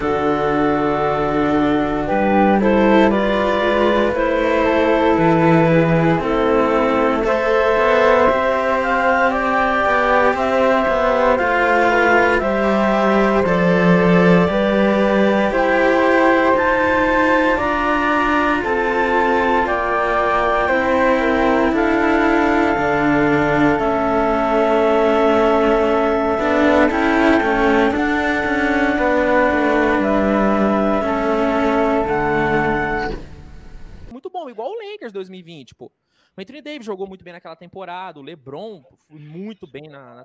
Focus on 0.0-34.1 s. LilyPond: <<
  \new Staff \with { instrumentName = "clarinet" } { \time 4/4 \tempo 4 = 58 a'2 b'8 c''8 d''4 | c''4 b'4 a'4 e''4~ | e''8 f''8 g''4 e''4 f''4 | e''4 d''2 g''4 |
a''4 ais''4 a''4 g''4~ | g''4 f''2 e''4~ | e''2 g''4 fis''4~ | fis''4 e''2 fis''4 | }
  \new Staff \with { instrumentName = "flute" } { \time 4/4 fis'2 g'8 a'8 b'4~ | b'8 a'4 gis'8 e'4 c''4~ | c''4 d''4 c''4. b'8 | c''2 b'4 c''4~ |
c''4 d''4 a'4 d''4 | c''8 ais'8 a'2.~ | a'1 | b'2 a'2 | }
  \new Staff \with { instrumentName = "cello" } { \time 4/4 d'2~ d'8 e'8 f'4 | e'2 c'4 a'4 | g'2. f'4 | g'4 a'4 g'2 |
f'1 | e'2 d'4 cis'4~ | cis'4. d'8 e'8 cis'8 d'4~ | d'2 cis'4 a4 | }
  \new Staff \with { instrumentName = "cello" } { \time 4/4 d2 g4. gis8 | a4 e4 a4. b8 | c'4. b8 c'8 b8 a4 | g4 f4 g4 e'4 |
dis'4 d'4 c'4 ais4 | c'4 d'4 d4 a4~ | a4. b8 cis'8 a8 d'8 cis'8 | b8 a8 g4 a4 d4 | }
>>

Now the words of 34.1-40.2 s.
muito bom, igual o Lakers 2020, pô. O Anthony Davis jogou muito bem naquela temporada, o LeBron foi muito bem na, na